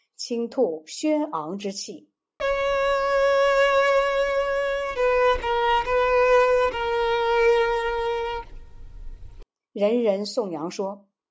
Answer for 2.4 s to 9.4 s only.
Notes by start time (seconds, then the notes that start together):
2.40 C#5
4.96 B4
5.42 A#4
5.85 B4
6.71 A#4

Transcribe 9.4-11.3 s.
人人颂扬说：